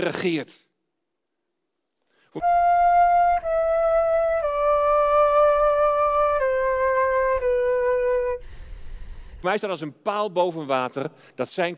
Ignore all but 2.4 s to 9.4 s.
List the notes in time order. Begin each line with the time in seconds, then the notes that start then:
2.40 F5
3.42 E5
4.42 D5
6.39 C5
7.40 B4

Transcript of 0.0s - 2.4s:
regeert. Voor